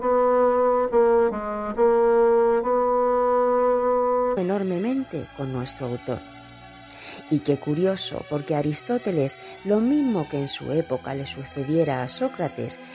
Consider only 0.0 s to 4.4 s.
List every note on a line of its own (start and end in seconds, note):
0.00 0.87 B3
0.91 1.30 A#3
1.30 1.74 G#3
1.76 2.62 A#3
2.62 4.36 B3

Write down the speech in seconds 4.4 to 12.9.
enormemente con nuestro autor. Y qué curioso, porque Aristóteles, lo mismo que en su época le sucediera a Sócrates,